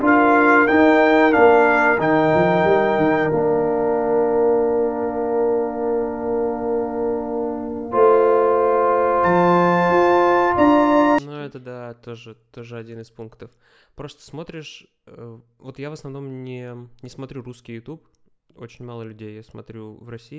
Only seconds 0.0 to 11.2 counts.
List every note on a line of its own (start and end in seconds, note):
0.00 0.66 D4
0.00 0.67 F4
0.00 7.91 A#4
0.00 0.67 F5
0.67 1.31 D#4
0.67 1.35 D#4
0.67 1.32 G5
1.31 1.98 A#3
1.31 1.97 D4
1.31 1.98 F5
1.98 2.31 D#3
1.98 3.30 D#4
1.98 3.32 G5
2.34 2.64 F3
2.64 2.97 G3
2.97 3.30 D#3
3.30 7.93 A#3
3.30 7.91 D4
3.30 9.23 F5
7.91 9.23 A3
7.91 11.19 F4
7.91 10.55 C5
9.23 9.89 F3
9.23 10.54 A5
9.89 10.55 F4
10.55 11.19 D4
10.55 11.19 D5
10.55 11.19 A#5